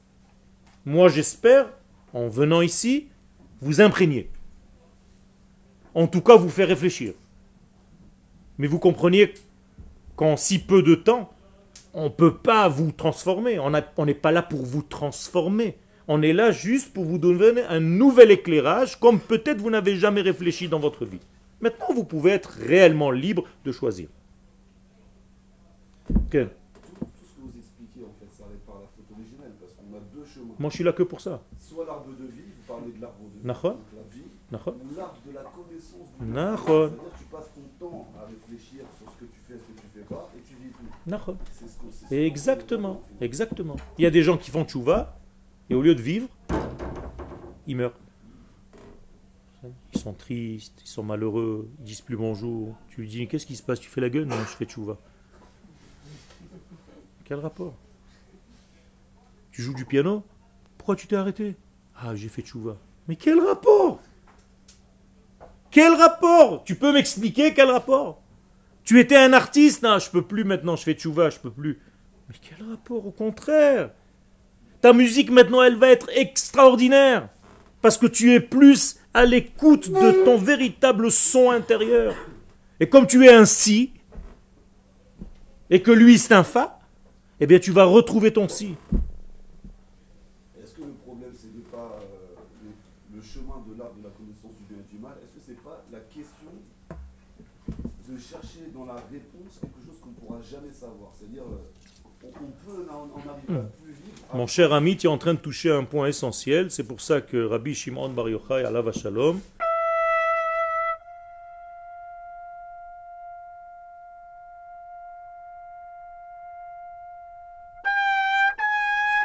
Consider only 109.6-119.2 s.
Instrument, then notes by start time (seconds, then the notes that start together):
trumpet
109.60 E5
110.98 F5
117.84 G5
118.57 G#5